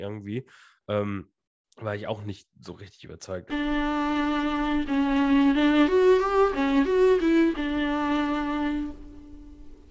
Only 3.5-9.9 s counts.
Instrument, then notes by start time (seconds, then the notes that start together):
viola
3.50 D4
4.87 C#4
5.54 D4
5.88 F#4
6.19 G4
6.53 C#4
6.85 F#4
7.20 E4
7.56 D4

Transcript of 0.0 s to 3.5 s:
irgendwie. Ähm, war ich auch nicht so richtig überzeugt.